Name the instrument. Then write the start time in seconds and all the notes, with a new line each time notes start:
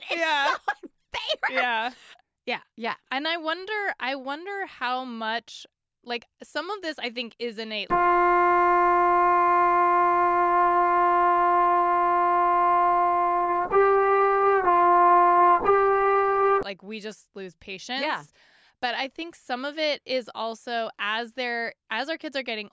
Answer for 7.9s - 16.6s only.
trombone
7.90 F4
13.71 G4
14.64 F4
15.65 G4